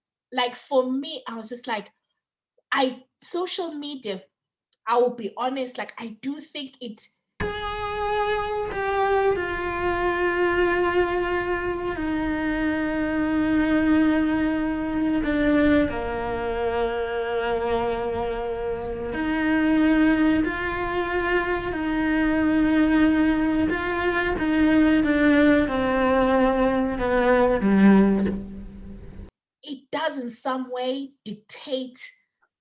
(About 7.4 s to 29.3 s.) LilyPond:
\new Staff \with { instrumentName = "cello" } { \time 4/4 \tempo 4 = 92 gis'2 g'4 f'4~ | f'2. dis'4~ | dis'1 | d'4 ais2.~ |
ais2 dis'2 | f'2 dis'2~ | dis'4 f'4 dis'4 d'4 | c'2 b4 g4 | }